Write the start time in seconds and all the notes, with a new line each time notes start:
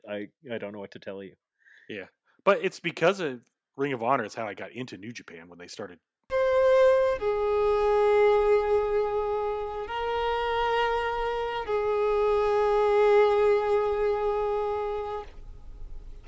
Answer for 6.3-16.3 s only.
6.30 C5
7.18 G#4
9.87 A#4
11.65 G#4